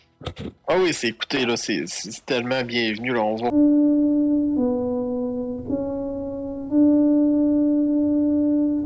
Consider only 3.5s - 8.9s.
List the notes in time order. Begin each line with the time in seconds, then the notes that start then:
3.50 D4
4.56 B3
5.68 C#4
6.69 D4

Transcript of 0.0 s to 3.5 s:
Ah oui, c'est écoutez, là, c'est c'est tellement bienvenu, là, on vous